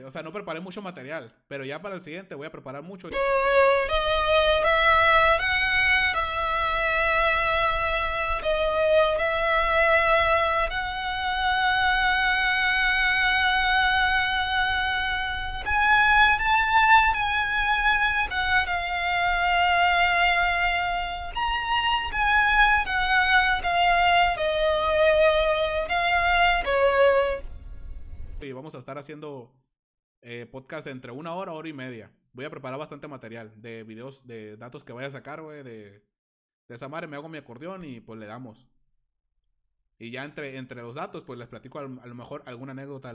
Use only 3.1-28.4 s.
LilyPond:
\new Staff \with { instrumentName = "violin" } { \time 4/4 \tempo 4 = 79 cis''4 dis''4 e''4 fis''4 | e''2. dis''4 | e''2 fis''2~ | fis''1~ |
fis''8 gis''4 a''4 gis''4. | fis''8 f''2.~ f''8 | ais''4 gis''4 fis''4 f''4 | dis''2 f''4 cis''4 | }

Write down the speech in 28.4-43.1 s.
y vamos a estar haciendo eh, podcast entre una hora, hora y media. Voy a preparar bastante material de videos, de datos que vaya a sacar, güey, de, de esa madre. Me hago mi acordeón y pues le damos. Y ya entre, entre los datos, pues les platico a, lo mejor alguna anécdota de